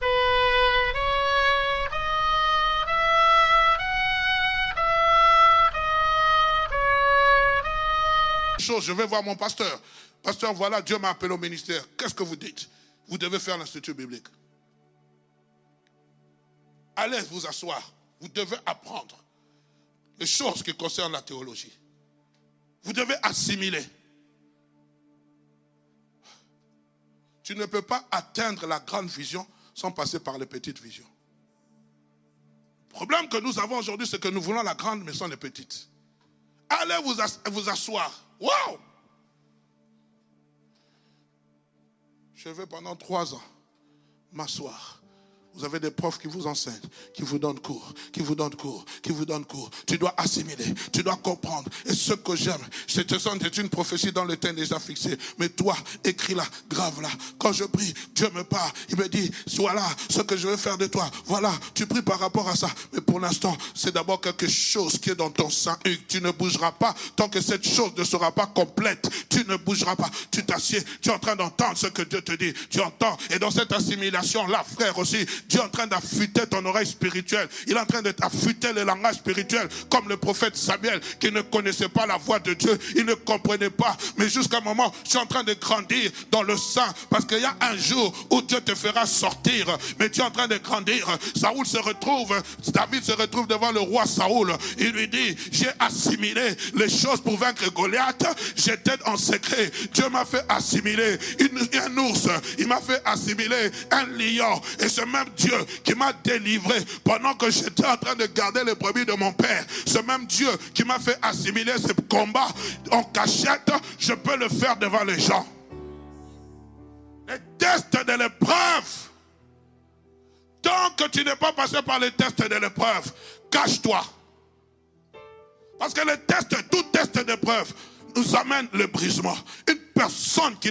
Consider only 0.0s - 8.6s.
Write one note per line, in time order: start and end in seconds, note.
0.01 0.94 B4
0.94 1.89 C#5
1.91 2.86 D#5
2.86 3.78 E5
3.78 4.74 F#5
4.76 5.71 E5
5.73 6.68 D#5
6.70 7.63 C#5
7.63 8.58 D#5